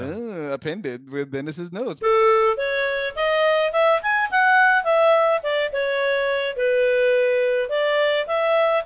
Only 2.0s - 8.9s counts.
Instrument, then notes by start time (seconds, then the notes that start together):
clarinet
2.01 A4
2.57 C#5
3.15 D#5
3.72 E5
4.02 G#5
4.30 F#5
4.83 E5
5.42 D5
5.72 C#5
6.56 B4
7.69 D5
8.26 E5